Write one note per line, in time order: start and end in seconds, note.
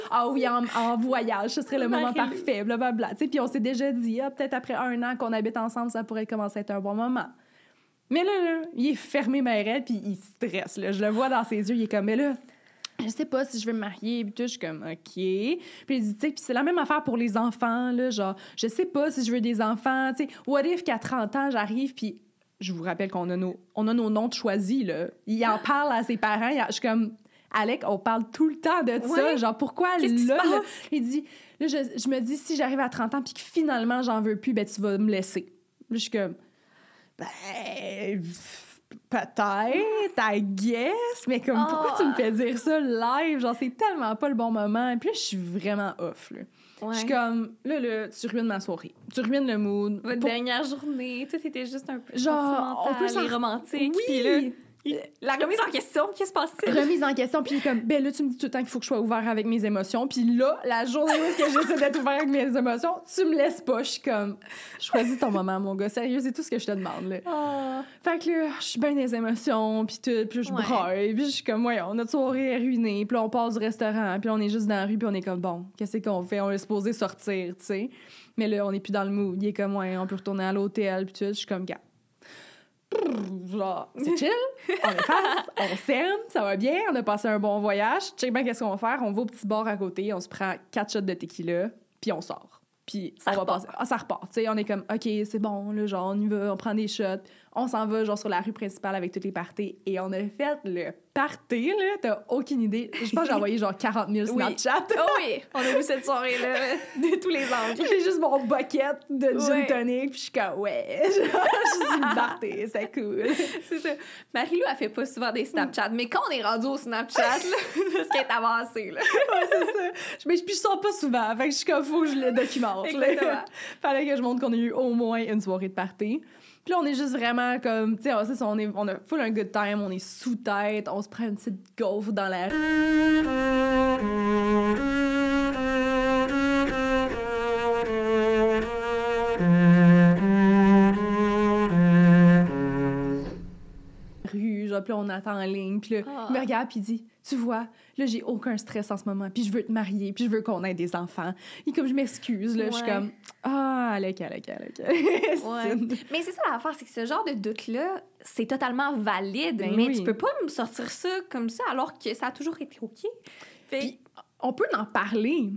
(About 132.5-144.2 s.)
132.50 133.24 D#4
133.24 134.00 C4
134.00 134.77 G#3
134.77 135.53 C#4
135.53 136.29 C4
136.29 136.67 C#4
136.69 137.08 C4
137.12 137.86 A#3
137.86 138.62 A3
138.62 139.38 A#3
139.38 140.15 F3
140.19 140.93 G3
140.93 141.70 G#3
141.70 142.46 F3
142.47 143.24 C#3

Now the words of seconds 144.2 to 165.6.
rue, genre, puis là, on attend en ligne. Puis là, Ah. il me regarde, puis il dit, tu vois, là, j'ai aucun stress en ce moment, puis je veux te marier, puis je veux qu'on ait des enfants. Et comme je m'excuse, là, je suis comme, Ah, Alec, Alec. Ouais. Mais c'est ça l'affaire, c'est que ce genre de doute-là, c'est totalement valide, Ben mais oui. tu peux pas me sortir ça comme ça alors que ça a toujours été OK. Fait Puis, on peut en parler.